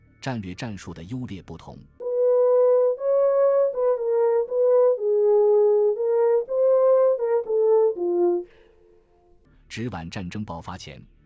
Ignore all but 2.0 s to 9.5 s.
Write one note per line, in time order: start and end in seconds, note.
2.00 2.97 B4
2.97 3.72 C#5
3.73 3.97 B4
3.97 4.47 A#4
4.48 4.97 B4
4.97 5.95 G#4
5.95 6.45 A#4
6.48 7.18 C5
7.18 7.43 A#4
7.46 7.95 A4
7.95 8.45 F4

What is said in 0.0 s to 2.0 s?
战略战术的优劣不同。